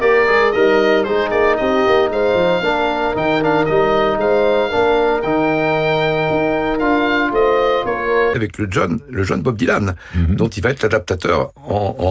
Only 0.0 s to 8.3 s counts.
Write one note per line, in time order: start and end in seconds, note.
0.00 0.27 A#3
0.00 0.26 G4
0.00 0.53 A#4
0.00 0.52 D5
0.26 0.54 G#3
0.26 0.52 G#4
0.52 1.08 G3
0.52 1.05 D#4
0.52 1.06 A#4
0.52 1.03 D#5
1.03 1.31 G#3
1.03 2.63 D#4
1.03 1.57 G#4
1.03 1.29 C5
1.30 1.57 A#3
1.30 1.56 D5
1.57 1.86 C4
1.57 2.11 G4
1.57 2.09 D#5
1.86 2.10 A#3
2.10 2.34 G#3
2.10 2.62 C5
2.10 3.16 F5
2.34 2.60 F3
2.62 3.14 A#3
2.62 3.14 D4
2.62 4.18 A#4
3.14 3.67 D#3
3.14 3.41 D#4
3.14 3.43 G5
3.41 3.67 D4
3.41 3.65 F5
3.65 4.16 G3
3.65 4.70 D#4
3.65 4.17 D#5
4.16 4.68 G#3
4.16 4.69 C5
4.16 5.22 F5
4.69 5.23 A#3
4.69 5.22 D4
4.69 7.30 A#4
5.22 6.28 D#3
5.22 6.79 D#4
5.22 6.78 G5
6.30 6.81 D#4
6.78 7.31 D4
6.78 8.34 F4
6.78 7.31 F5
7.31 7.83 A3
7.31 7.85 C5
7.31 7.85 D#5
7.84 8.34 A#3
7.84 8.34 A#4
7.84 8.34 C#5